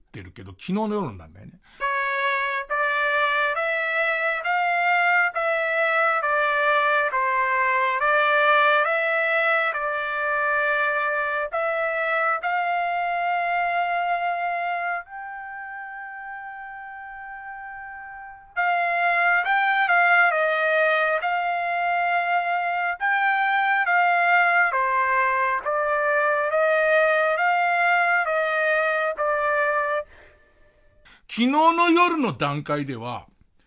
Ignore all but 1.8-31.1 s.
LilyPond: \new Staff \with { instrumentName = "trumpet" } { \time 4/4 \tempo 4 = 68 cis''4 d''4 e''4 f''4 | e''4 d''4 c''4 d''4 | e''4 d''2 e''4 | f''2. g''4~ |
g''2. f''4 | g''8 f''8 dis''4 f''2 | g''4 f''4 c''4 d''4 | dis''4 f''4 dis''4 d''4 | }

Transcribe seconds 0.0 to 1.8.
ってるけど、昨日の夜なんだよね。